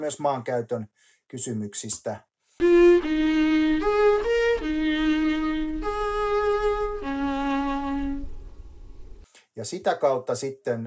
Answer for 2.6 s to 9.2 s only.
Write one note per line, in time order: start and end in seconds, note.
2.60 3.00 F4
3.03 3.81 D#4
3.81 4.21 G#4
4.24 4.61 A#4
4.61 5.82 D#4
5.82 7.02 G#4
7.02 8.22 C#4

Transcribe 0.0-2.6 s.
myös maankäytön kysymyksistä.